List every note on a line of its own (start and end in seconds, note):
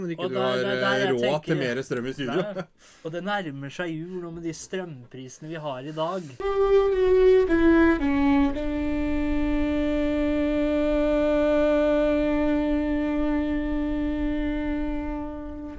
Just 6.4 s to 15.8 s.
6.40 6.93 G4
6.93 7.46 F#4
7.48 7.99 E4
7.99 8.53 C#4
8.54 15.77 D4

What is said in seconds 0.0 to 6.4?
Når ikke der, du har der- eh, der råd tenker- til mer strøm i studio. Der. Og det nærmer seg jul, og med de strømprisene vi har i dag,